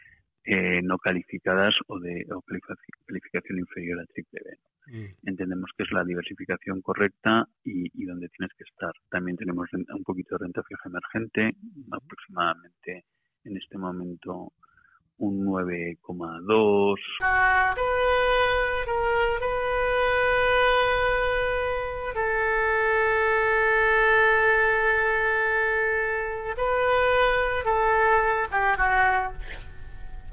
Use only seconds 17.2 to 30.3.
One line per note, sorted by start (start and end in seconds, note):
17.20 17.75 F#4
17.76 18.86 B4
18.86 19.40 A#4
19.40 22.14 B4
22.14 26.55 A4
26.57 27.64 B4
27.64 28.47 A4
28.51 28.77 G4
28.77 29.32 F#4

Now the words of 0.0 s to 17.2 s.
eh, no calificadas o de calificación inferior a triple B. Mm. Entendemos que es la diversificación correcta y, y, donde tienes que estar. También tenemos un poquito de renta fija emergente, aproximadamente en este momento un 9,2